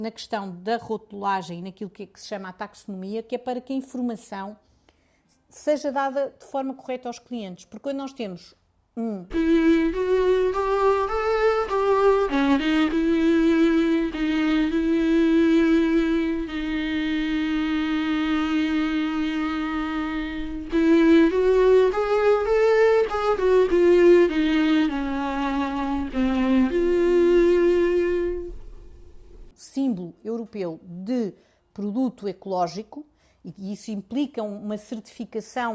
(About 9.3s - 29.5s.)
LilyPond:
\new Staff \with { instrumentName = "viola" } { \time 4/4 \tempo 4 = 100 e'4 fis'4 g'4 a'4 | g'4 cis'8 dis'8 e'2 | dis'4 e'2. | dis'1~ |
dis'2. e'4 | fis'4 gis'4 a'4 gis'8 fis'8 | f'4 dis'4 cis'2 | c'4 f'2. | }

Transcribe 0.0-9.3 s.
na questão da rotulagem e naquilo que, é que se chama a taxonomia, que é para que a informação seja dada de forma correta aos clientes. Porque quando nós temos um